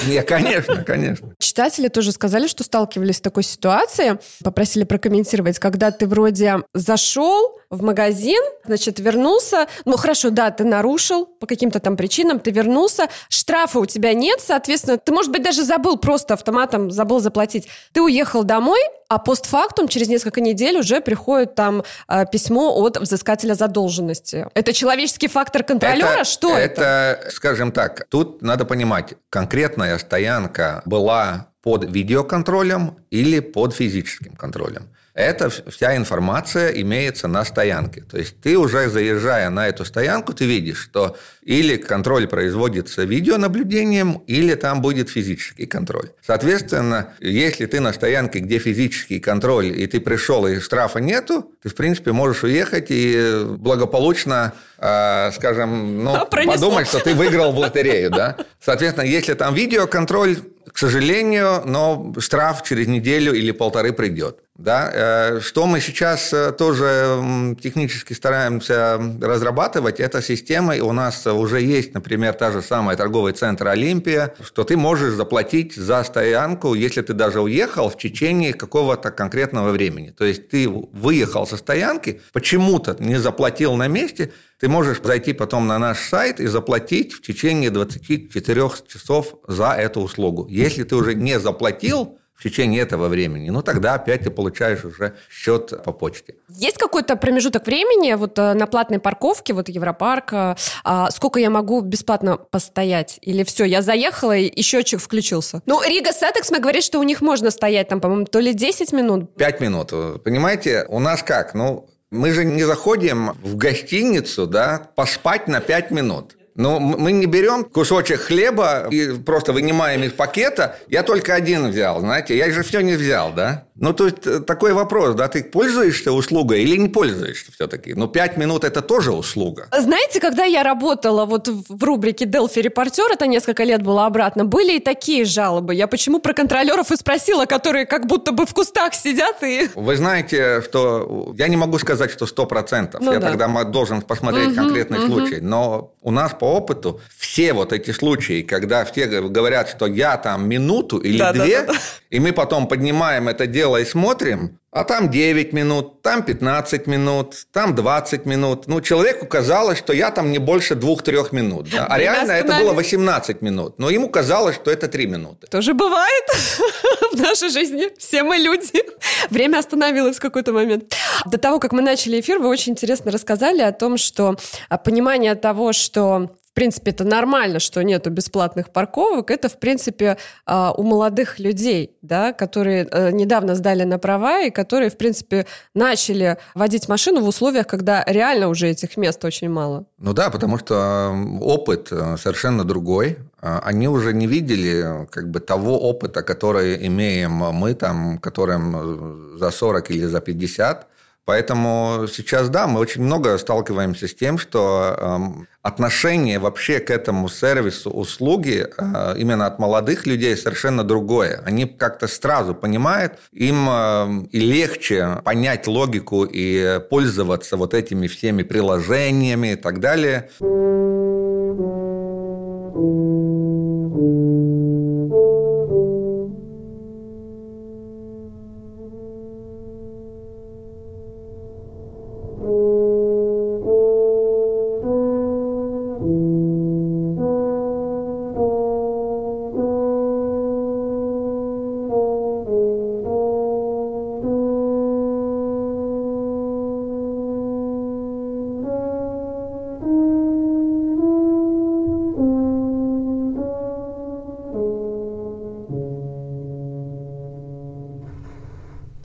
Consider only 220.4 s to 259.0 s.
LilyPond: \new Staff \with { instrumentName = "tuba" } { \time 4/4 \tempo 4 = 51 g4 fis4 e4 d4 | a8 g8 a2.~ | a2~ a16 gis4 a8.~ | a16 b4 e4 b4 ais8.~ |
ais16 b2 ais8 gis8 ais8.~ | ais16 b2.~ b8. | cis'4 dis'4 e'4 c'4 | cis'4 gis4 cis2 | }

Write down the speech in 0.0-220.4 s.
Не, конечно, конечно. Читатели тоже сказали, что сталкивались с такой ситуацией, попросили прокомментировать, когда ты вроде зашел в магазин, значит, вернулся, ну, хорошо, да, ты нарушил по каким-то там причинам, ты вернулся, штрафа у тебя нет, соответственно, ты, может быть, даже забыл просто автоматом, забыл заплатить. Ты уехал домой, а постфактум через несколько недель уже приходит там э, письмо от взыскателя задолженности. Это человеческий фактор контролера? Это, Что это? Это, скажем так, тут надо понимать, конкретная стоянка была под видеоконтролем или под физическим контролем. Эта вся информация имеется на стоянке. То есть ты уже заезжая на эту стоянку, ты видишь, что или контроль производится видеонаблюдением, или там будет физический контроль. Соответственно, если ты на стоянке, где физический контроль, и ты пришел, и штрафа нету, ты, в принципе, можешь уехать и благополучно, э, скажем, ну, а, подумать, что ты выиграл в лотерею. Да? Соответственно, если там видеоконтроль, к сожалению, но штраф через неделю или полторы придет. Да? Э, что мы сейчас э, тоже технически стараемся разрабатывать, это система, у нас уже есть, например, та же самая торговый центр «Олимпия», что ты можешь заплатить за стоянку, если ты даже уехал в течение какого-то конкретного времени. То есть ты выехал со стоянки, почему-то не заплатил на месте, ты можешь зайти потом на наш сайт и заплатить в течение 24 часов за эту услугу. Если ты уже не заплатил, в течение этого времени, ну тогда опять ты получаешь уже счет по почте. Есть какой-то промежуток времени вот э, на платной парковке, вот Европарка, а, сколько я могу бесплатно постоять? Или все, я заехала и счетчик включился? Ну, Rīgas satiksme говорит, что у них можно стоять там, по-моему, то ли 10 минут. 5 минут. Понимаете, у нас как? Ну, мы же не заходим в гостиницу, да, поспать на 5 минут. Но мы не берем кусочек хлеба и просто вынимаем из пакета. Я только один взял, знаете, я же все не взял, да? Ну, то есть, э, такой вопрос, да, ты пользуешься услугой или не пользуешься все-таки? Ну, пять минут– это тоже услуга. Знаете, когда я работала вот в рубрике «Делфи репортер», это несколько лет было обратно, были и такие жалобы. Я почему про контролеров и спросила, которые как будто бы в кустах сидят и... Вы знаете, что я не могу сказать, что сто процентов. Ну, я да. тогда должен посмотреть угу, конкретный угу. случай. Но у нас по опыту все вот эти случаи, когда все говорят, что я там минуту или да, две, да, да, да. и мы потом поднимаем это дело дело и смотрим, а там 9 минут, там 15 минут, там 20 минут. Ну, человеку казалось, что я там не больше 2-3 минут. Да? А реально это было 18 минут. Но ему казалось, что это 3 минуты. Тоже бывает в нашей жизни. Все мы люди. Время остановилось в какой-то момент. До того, как мы начали эфир, вы очень интересно рассказали о том, что а, понимание того, что в принципе, это нормально, что нету бесплатных парковок. Это, в принципе, а, у молодых людей, да, которые э, недавно сдали на права и которые, в принципе, начали водить машину в условиях, когда реально уже этих мест очень мало. Ну да, потому что опыт э, совершенно другой. А, они уже не видели как бы того опыта, который имеем мы, там, которым за 40 или за 50. Поэтому сейчас, да, мы очень много сталкиваемся с тем, что эм, отношение вообще к этому сервису, услуги э, именно от молодых людей совершенно другое. Они как-то сразу понимают, им э, и легче понять логику и пользоваться вот этими всеми приложениями и так далее.